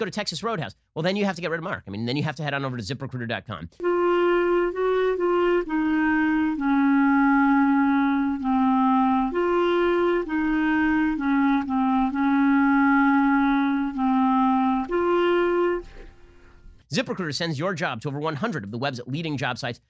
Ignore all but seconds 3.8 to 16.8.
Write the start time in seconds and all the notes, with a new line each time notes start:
3.80 F4
4.72 F#4
5.16 F4
5.66 D#4
6.57 C#4
8.40 C4
9.31 F4
10.25 D#4
11.17 C#4
11.65 C4
12.11 C#4
13.94 C4
14.88 F4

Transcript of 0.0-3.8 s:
go to Texas Roadhouse. Well, then you have to get rid of Mark. I mean, then you have to head on over to ziprecruiter.com.